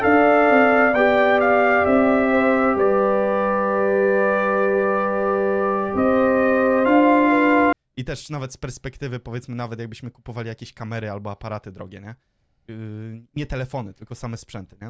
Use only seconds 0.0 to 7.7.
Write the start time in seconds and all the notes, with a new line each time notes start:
0.00 D4 A4 D5 F5
0.49 C4
0.93 B3 G4 G5
1.40 F5
1.85 C4 E5
2.31 C5
2.75 G3 B4 D5
5.94 C4 C5 D#5
6.84 D4 F4 F5
7.29 B4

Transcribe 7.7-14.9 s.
I też nawet z perspektywy, powiedzmy, nawet jakbyśmy kupowali jakieś kamery albo aparaty drogie, nie? Yy, nie telefony, tylko same sprzęty, nie?